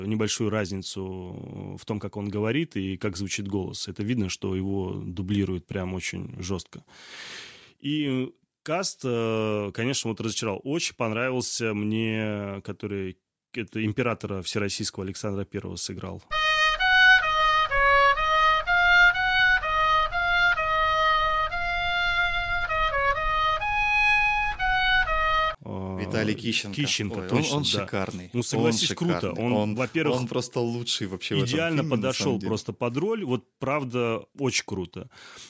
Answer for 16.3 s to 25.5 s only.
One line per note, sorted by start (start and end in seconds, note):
16.31 16.78 D#5
16.79 17.21 F#5
17.21 17.69 D#5
17.69 18.15 C#5
18.15 18.62 D#5
18.66 19.13 F5
19.13 19.60 F#5
19.61 20.09 D#5
20.11 20.56 F5
20.56 21.50 D#5
21.50 22.68 F5
22.68 22.91 D#5
22.91 23.14 C#5
23.14 23.59 D#5
23.59 24.54 G#5
24.58 25.06 F#5
25.06 25.53 D#5